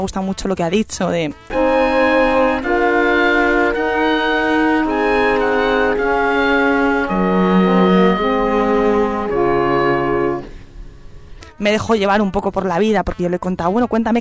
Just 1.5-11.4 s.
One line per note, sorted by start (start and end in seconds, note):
1.50 2.63 C4
1.50 2.61 D#4
1.50 2.62 C5
1.50 2.62 G#5
2.61 3.74 D4
2.61 3.72 F4
2.61 4.85 A#4
2.61 3.74 F5
3.74 5.97 D#4
3.74 4.84 D#4
3.74 4.85 F#5
4.84 5.95 C4
4.84 7.07 G#4
4.84 5.39 G#5
5.39 5.95 F#5
5.97 7.62 C#4
5.97 7.09 C#4
5.97 7.08 F5
7.08 8.17 F#3
7.08 8.17 A#4
7.08 9.29 D#5
7.62 7.89 C4
7.90 8.18 A#3
8.17 9.28 G#3
8.17 9.30 C4
8.17 10.39 G#4
9.29 10.41 C#3
9.29 10.41 F4
9.29 10.40 C#5